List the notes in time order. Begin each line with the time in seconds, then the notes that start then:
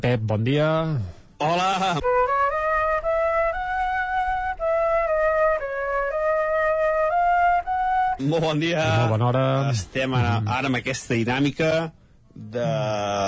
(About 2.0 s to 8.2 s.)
2.01 B4
2.26 C#5
2.50 D#5
3.02 E5
3.52 F#5
4.59 E5
5.07 D#5
5.59 C#5
6.10 D#5
7.10 F5
7.64 F#5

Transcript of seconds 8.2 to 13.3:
molt bon dia. Molt bona hora. Estem ara, ara amb aquesta dinàmica de